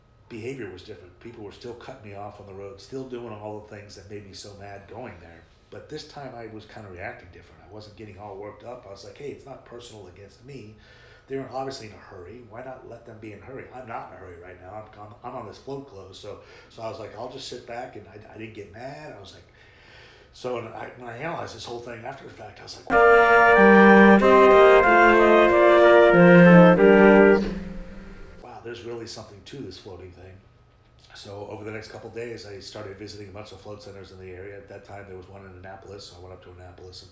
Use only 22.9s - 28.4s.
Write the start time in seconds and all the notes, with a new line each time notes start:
22.90 A#3 A#4 D5 F5
23.54 G3 G5
24.20 C4 G4 C5 D#5
24.51 A#3
24.82 A3 F4 F5
25.17 D#5
25.48 A#3 D5
25.82 A#4
26.12 F3 C5
26.45 D#4 A4
26.75 G3 D4 G4 A#4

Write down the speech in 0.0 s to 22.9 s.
behavior was different. People were still cutting me off on the road, still doing all the things that made me so mad going there. But this time I was kind of reacting different. I wasn't getting all worked up. I was like, hey, it's not personal against me. They were obviously in a hurry. Why not let them be in a hurry? I'm not in a hurry right now. I'm, I'm, I'm on this float close. So, so I was like, I'll just sit back and I, I didn't get mad. I was like, so when I, when I analyzed this whole thing after the fact, I was like,